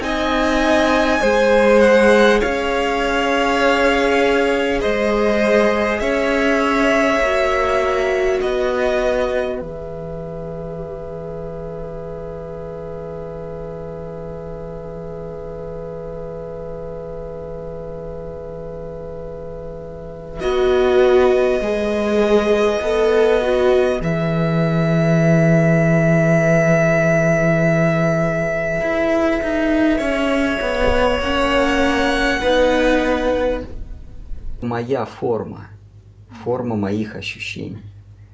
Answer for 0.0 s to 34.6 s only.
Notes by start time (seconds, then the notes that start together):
0.00 C4 D#4 D#5 G#5
1.21 G#3 G#4 C5
1.80 F#5
2.39 C#4 C#5 F5
4.80 G#3 C5 D#5
6.00 C#4 C#5 E5
7.19 A#3 F#4
8.40 B3 B4 D#5
9.58 E3 G#4 E5
20.40 B3 F#4 D#5
21.59 G#3 G#4
22.81 B3 A4
23.41 F#4
23.99 E3 G#4 E5
28.81 E4
29.42 D#4
29.98 C#4 C#5
30.61 B3
31.19 A#3 C#4 F#5
32.41 B3 D#4 B4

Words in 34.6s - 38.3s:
моя форма, форма моих ощущений.